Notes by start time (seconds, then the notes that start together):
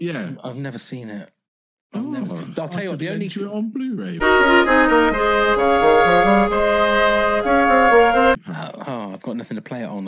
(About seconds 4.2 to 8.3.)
4.20 D#4 F#4 A#4 D#5
4.39 C#4
4.46 F4
4.65 C4 D#4 G#4
4.87 A#3 A#4
5.10 G#3 G#4 C5
5.55 C#3 C#5 F5
5.81 D#3
6.05 F3
6.24 G3
6.49 G#3 C5 D#5
7.42 C#4 C#5 F5
7.68 C4
7.90 A#3 A#4
8.13 C4 C5